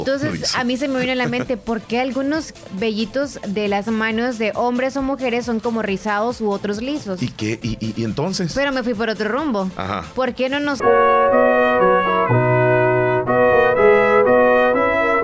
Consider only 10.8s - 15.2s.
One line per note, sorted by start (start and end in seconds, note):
10.80 11.31 A#3
10.80 12.05 F#4
10.80 11.29 C#5
10.80 11.54 C#5
11.31 11.79 B3
11.31 11.79 D#5
11.54 12.03 B4
11.79 12.28 F#3
11.79 12.26 C#5
12.04 12.29 E4
12.04 12.29 A#4
12.26 13.26 B2
12.26 13.26 D#4
12.26 13.26 F#4
12.26 13.24 B4
13.26 13.51 B3
13.26 13.75 F#4
13.26 14.98 B4
13.26 13.75 D#5
13.51 13.75 A#3
13.75 14.25 G#3
13.75 14.24 G#4
13.75 14.24 E5
14.24 14.74 B3
14.24 14.73 F#4
14.24 14.74 D#5
14.73 15.23 C#4
14.73 15.22 E4
14.73 15.23 E5
15.00 15.24 A#4